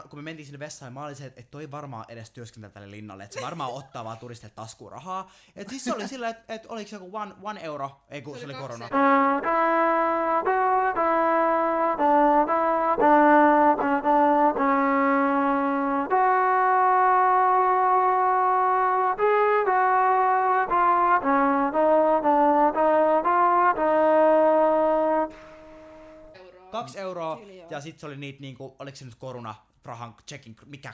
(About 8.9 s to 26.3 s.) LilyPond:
\new Staff \with { instrumentName = "trombone" } { \time 4/4 \tempo 4 = 117 cis'4 e'2 fis'4 | e'2 d'4 e'4 | d'4. cis'8 d'4 cis'4~ | cis'2 fis'2~ |
fis'1 | gis'4 fis'2 f'4 | cis'4 dis'4 d'4 dis'4 | f'4 dis'2. | }